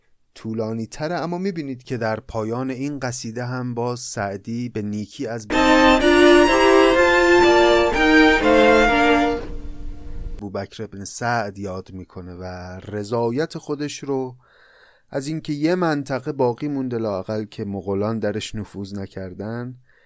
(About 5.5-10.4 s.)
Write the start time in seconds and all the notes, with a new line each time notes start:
5.50 C4 D#4 D#5 A5
6.00 D4 F4 D5 A#5
6.46 E4 G4 C5
6.94 F4 A5
7.42 A#3 D5
7.92 D#4 A#4 G5
8.40 A3 C5 F5
8.86 A#3 D4 A#4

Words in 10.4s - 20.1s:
بوبکر ابن سعد یاد می‌کنه و رضایت خودش رو از اینکه یه منطقه باقی مونده لاقل که مغولان درش نفوذ نکردن